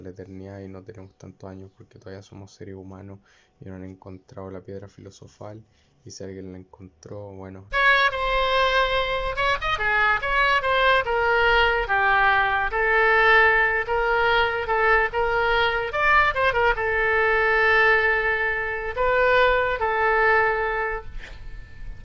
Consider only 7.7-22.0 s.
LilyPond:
\new Staff \with { instrumentName = "oboe" } { \time 4/4 \tempo 4 = 144 cis''4 c''2. | cis''8 dis''8 gis'4 cis''4 c''4 | ais'2 g'2 | a'2~ a'8. ais'4~ ais'16~ |
ais'8. a'4 ais'2 d''16~ | d''8. c''8 ais'8 a'2~ a'16~ | a'2. b'4~ | b'4 a'2. | }